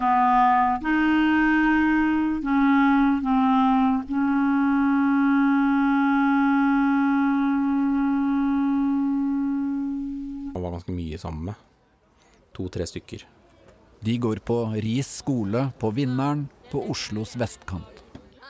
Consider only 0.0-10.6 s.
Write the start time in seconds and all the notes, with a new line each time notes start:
0.00 B3
0.81 D#4
2.42 C#4
3.21 C4
4.08 C#4